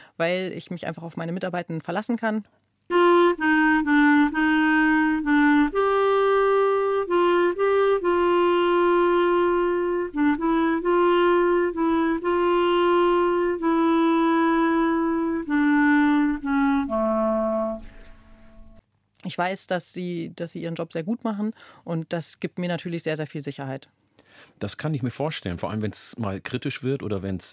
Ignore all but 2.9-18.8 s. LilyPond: \new Staff \with { instrumentName = "clarinet" } { \time 4/4 \tempo 4 = 129 f'4 dis'4 d'4 dis'4~ | dis'4 d'4 g'2~ | g'4 f'4 g'4 f'4~ | f'2.~ f'8 d'8 |
e'4 f'2 e'4 | f'2. e'4~ | e'2. d'4~ | d'4 cis'4 a2 | }